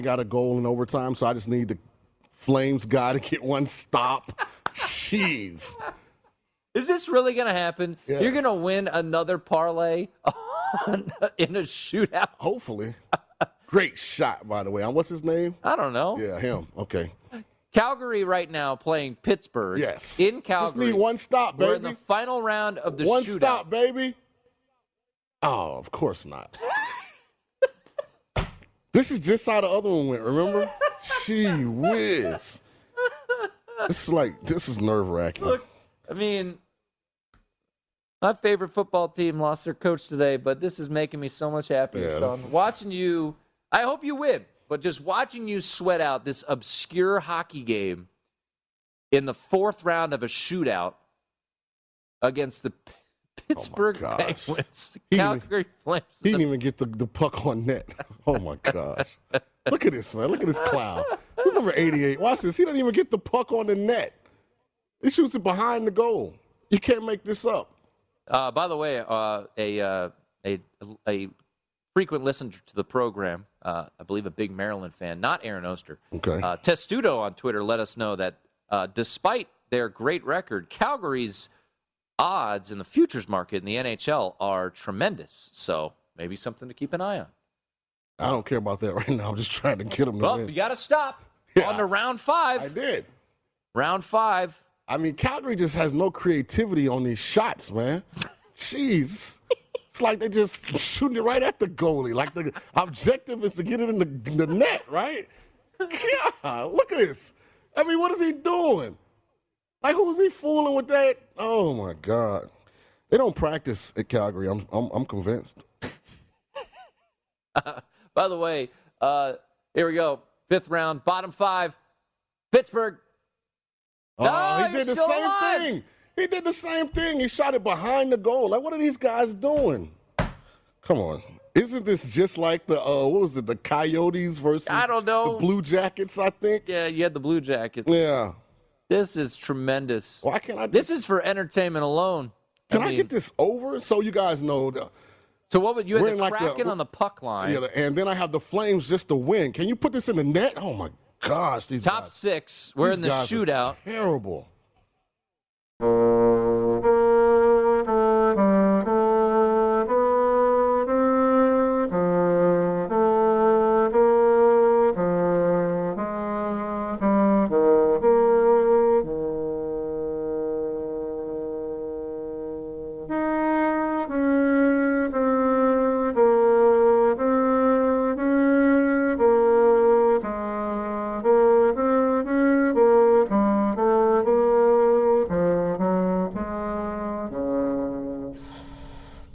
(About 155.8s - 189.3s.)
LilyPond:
\new Staff \with { instrumentName = "bassoon" } { \time 4/4 \tempo 4 = 59 ais,4 ais4 a8 g8 a4 | b4 c'4 f4 a4 | ais4 f4 gis4 g8 dis8 | ais4 dis2.~ |
dis4 dis'4 cis'4 c'4 | ais4 c'4 cis'4 ais4 | gis4 ais8 c'8 cis'8 ais8 g8 a8 | ais4 f8 fis8 gis4 cis4 | }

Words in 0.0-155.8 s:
got a goal in overtime, so I just need the Flames guy to get one stop. Jeez. Is this really going to happen? Yes. You're going to win another parlay in a shootout? Hopefully. Great shot, by the way. Uh, what's his name? I don't know. Yeah, him. Okay. Calgary right now playing Pittsburgh. Yes. In Calgary. Just need one stop, baby. We're in the final round of the shootout. one shootout. stop, baby. Oh, of course not. this is just how the other one went, remember? Gee whiz. This is like, this is nerve wracking. Look, I mean, my favorite football team lost their coach today, but this is making me so much happier. Yeah, so is- watching you. I hope you win, but just watching you sweat out this obscure hockey game in the fourth round of a shootout against the Pittsburgh oh, gosh. Penguins, the He Calgary Flames. He didn't even get the, the puck on net. Oh my gosh. Look at this, man. Look at this clown. Who's number 88? Watch this. He doesn't even get the puck on the net. He shoots it behind the goal. You can't make this up. Uh, by the way, uh, a, uh, a a frequent listener to the program, uh, I believe a big Maryland fan, not Aaron Oster. Okay. Uh, Testudo on Twitter let us know that uh, despite their great record, Calgary's odds in the futures market in the NHL are tremendous. So maybe something to keep an eye on. I don't care about that right now. I'm just trying to get him to Well, you got to stop Yeah. on to round five. I did. Round five. I mean, Calgary just has no creativity on these shots, man. Jeez. It's like they're just shooting it right at the goalie. Like the objective is to get it in the, the net, right? God, look at this. I mean, what is he doing? Like, who is he fooling with that? Oh my God. They don't practice at Calgary. I'm I'm, I'm convinced. By the way, uh, here we go. Fifth round, bottom five. Pittsburgh. Oh, No, he did the same alive. thing. He did the same thing. He shot it behind the goal. Like, what are these guys doing? Come on. Isn't this just like the uh what was it, the Coyotes versus I don't know. the Blue Jackets, I think? Yeah, you had the Blue Jackets. Yeah. This is tremendous. Why can't I This is for entertainment alone. Can I, mean, get this over so you guys know the, So what would you had the like the- Kraken on the puck line? yeah, and then I have the Flames just to win. Can you put this in the net? Oh my gosh, these Top guys, six. We're in the shootout. Terrible.